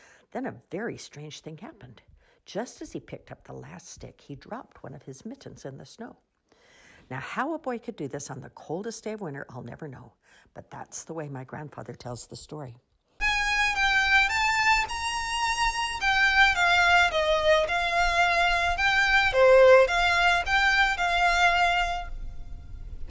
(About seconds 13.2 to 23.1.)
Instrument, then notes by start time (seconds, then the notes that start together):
violin
13.20 G#5
13.75 G5
14.29 A5
14.88 A#5
16.00 G5
16.55 F5
17.11 D#5
17.67 F5
18.77 G5
19.32 C5
19.87 F5
20.46 G5
20.97 F5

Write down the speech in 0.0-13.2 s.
Then a very strange thing happened. Just as he picked up the last stick, he dropped one of his mittens in the snow. Now, how a boy could do this on the coldest day of winter, I'll never know, but that's the way my grandfather tells the story.